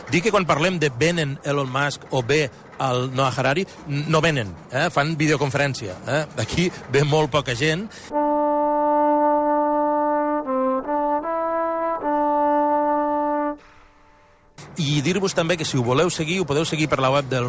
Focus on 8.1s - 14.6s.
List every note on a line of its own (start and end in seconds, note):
8.10 10.44 D4
10.44 10.83 C4
10.83 11.22 D4
11.22 12.00 E4
12.01 13.57 D4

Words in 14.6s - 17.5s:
i dir-vos també que si ho voleu seguir, ho podeu seguir per la web del